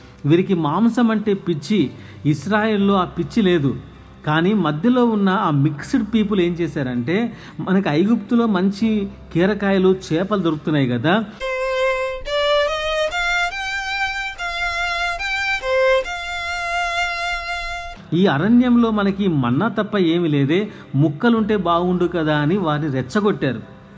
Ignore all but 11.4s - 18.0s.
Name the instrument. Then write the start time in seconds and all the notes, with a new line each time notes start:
violin
11.40 C5
12.26 D5
12.67 D#5
13.11 F5
13.50 G5
14.38 F5
15.18 G5
15.61 C5
16.04 F5